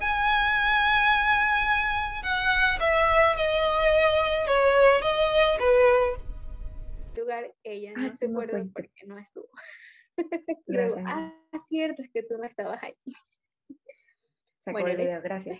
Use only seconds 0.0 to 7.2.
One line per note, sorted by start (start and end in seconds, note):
0.00 2.22 G#5
2.22 2.78 F#5
2.80 3.36 E5
3.36 4.47 D#5
4.47 5.01 C#5
5.01 5.57 D#5
5.59 6.15 B4